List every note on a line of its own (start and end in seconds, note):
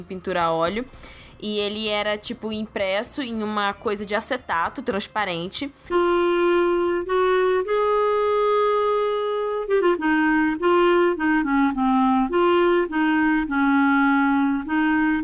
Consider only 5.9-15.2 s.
5.90 7.06 F4
7.06 7.64 F#4
7.64 9.68 G#4
9.68 9.81 G4
9.81 9.95 F4
9.98 10.56 D#4
10.59 11.16 F4
11.16 11.43 D#4
11.43 11.72 C#4
11.73 12.29 C4
12.29 12.87 F4
12.88 13.46 D#4
13.47 14.64 C#4
14.65 15.23 D#4